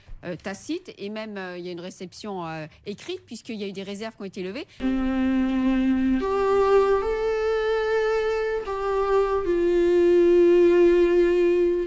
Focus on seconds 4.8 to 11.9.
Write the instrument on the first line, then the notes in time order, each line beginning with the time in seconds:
viola
4.80 C4
6.20 G4
7.02 A4
8.66 G4
9.45 F4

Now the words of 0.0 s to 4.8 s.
euh, tacite et même euh, il y a une réception euh, écrite, puisqu'il y a eu des réserves qui ont été levées.